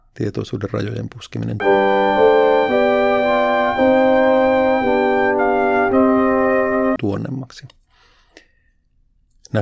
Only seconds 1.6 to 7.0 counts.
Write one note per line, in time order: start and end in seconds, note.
1.60 2.15 G3
1.60 2.69 D4
1.60 2.15 B4
1.60 5.35 G5
2.15 2.67 A3
2.15 2.68 C5
2.67 3.74 B3
2.67 3.22 G4
2.67 3.76 D5
3.23 3.76 F4
3.76 4.81 C4
3.76 4.83 D#4
3.76 4.82 C5
4.81 5.88 B3
4.81 5.90 D4
4.81 6.96 G4
5.38 5.91 F5
5.90 6.96 C4
5.90 6.96 D#5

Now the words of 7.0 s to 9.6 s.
tuonnemmaksi. Nämä